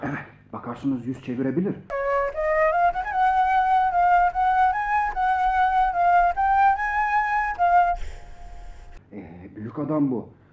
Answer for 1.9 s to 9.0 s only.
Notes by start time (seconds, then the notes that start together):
1.90 C#5
2.34 D#5
2.72 F5
2.92 F#5
3.04 G#5
3.11 F#5
3.91 F5
4.32 F#5
4.72 G#5
5.13 F#5
5.92 F5
6.36 G5
6.75 G#5
7.57 F5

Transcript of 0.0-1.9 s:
Eh, Bakarsınız yüz çevirebilir.